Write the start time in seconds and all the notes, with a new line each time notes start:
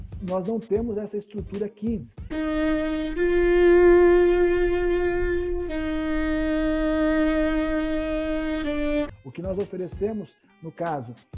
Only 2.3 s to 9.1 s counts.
2.31 D#4
3.15 F4
5.68 D#4
8.64 D4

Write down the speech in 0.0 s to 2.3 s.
nós não temos essa estrutura Kids.